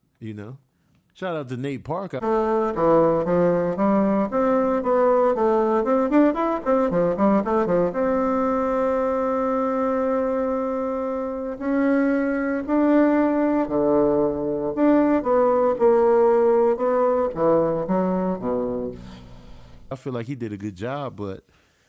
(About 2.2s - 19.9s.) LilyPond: \new Staff \with { instrumentName = "bassoon" } { \time 4/4 \tempo 4 = 115 a4 e4 f4 g4 | c'4 b4 a4 c'8 d'8 | e'8 c'8 f8 g8 a8 f8 c'4~ | c'1~ |
c'2 cis'2 | d'2 d2 | d'4 b4 ais2 | b4 e4 fis4 b,4 | }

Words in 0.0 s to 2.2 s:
you know? Shout out to Nate Parker.